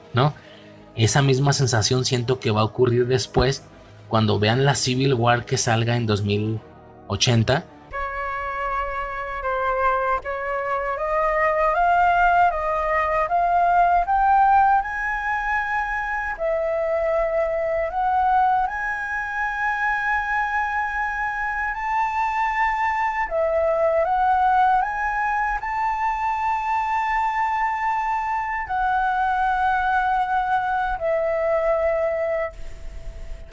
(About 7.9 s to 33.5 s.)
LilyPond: \new Staff \with { instrumentName = "flute" } { \time 4/4 \tempo 4 = 78 cis''2 c''4 cis''4 | dis''4 f''4 dis''4 f''4 | g''4 gis''2 e''4~ | e''4 fis''4 gis''2~ |
gis''2 a''2 | e''4 fis''4 gis''4 a''4~ | a''2. fis''4~ | fis''2 e''2 | }